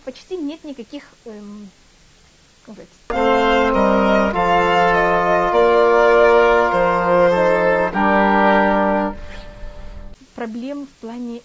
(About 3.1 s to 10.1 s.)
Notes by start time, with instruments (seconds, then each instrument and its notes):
3.10 bassoon A3, trombone C4, oboe C5, violin F5
3.73 bassoon G3, oboe A#4, violin D#5
4.31 bassoon F3, trombone F4, oboe A4, violin F5
4.93 violin D#5
5.51 bassoon A#3, oboe A#4, violin D5
6.71 bassoon F3, violin C5
7.30 trombone D#4, oboe A4
7.92 bassoon G3, trombone D4, oboe G4, violin A#4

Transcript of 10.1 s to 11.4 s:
проблем в плане